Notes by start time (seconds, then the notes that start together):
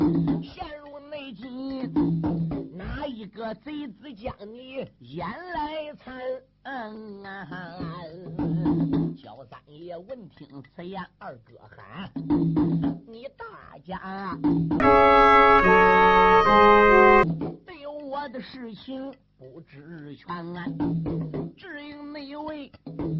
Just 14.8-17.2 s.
14.80 C#4 G#4 C#5 E5
15.62 F#3 A4 D#5
16.43 G#3 G#4 C5
16.86 F#4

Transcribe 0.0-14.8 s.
陷入内急，一个贼子将你眼来残？焦三爷闻听此言，二哥喊：“你大家